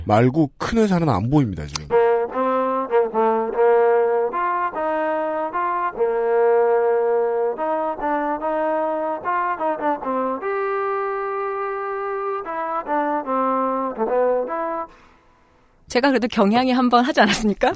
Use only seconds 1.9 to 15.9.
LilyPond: \new Staff \with { instrumentName = "trombone" } { \time 4/4 \tempo 4 = 148 ais4 c'4. ais8 a4 | ais2 f'4 dis'4~ | dis'4 f'4 ais2~ | ais2 dis'4 d'4 |
dis'2 f'4 dis'8 d'8 | c'4 g'2.~ | g'2 e'4 d'4 | c'4.~ c'16 a16 b4 e'4 | }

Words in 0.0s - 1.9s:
말고 큰 회사는 안 보입니다 지금.